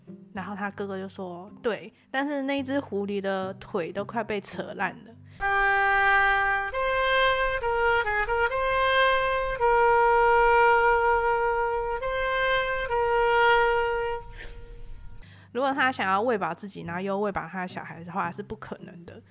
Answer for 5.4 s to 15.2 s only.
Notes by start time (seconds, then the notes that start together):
5.40 G4
6.72 C5
7.61 A#4
8.04 G#4
8.27 A#4
8.49 C5
9.59 A#4
12.01 C5
12.89 A#4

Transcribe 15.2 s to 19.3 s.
如果他想要喂饱自己，然后又喂饱他的小孩的话，是不可能的。